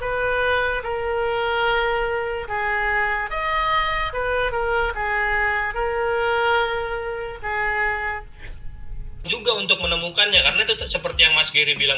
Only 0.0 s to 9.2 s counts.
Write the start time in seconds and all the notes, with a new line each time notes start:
0.00 B4
0.83 A#4
2.48 G#4
3.30 D#5
4.13 B4
4.51 A#4
4.95 G#4
5.73 A#4
7.42 G#4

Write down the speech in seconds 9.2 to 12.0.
juga untuk menemukannya karena itu seperti yang Mas Giri bilang